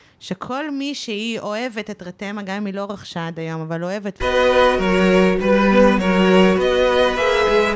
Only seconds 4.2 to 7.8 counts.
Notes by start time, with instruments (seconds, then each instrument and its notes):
4.20 cello B3, viola F#4, violin B4 D#5
4.77 cello F#3, violin A#4 C#5
5.40 cello G3, violin B4
5.71 viola B3
5.97 cello F#3, viola F#4, violin A#4 C#5
6.56 cello B3, violin B4 D#5
7.15 cello A#3, viola G#4, violin E5
7.48 cello G#3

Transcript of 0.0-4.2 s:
שכל מי שהיא אוהבת את רתמה, גם אם היא לא רכשה עד היום, אבל אוהבת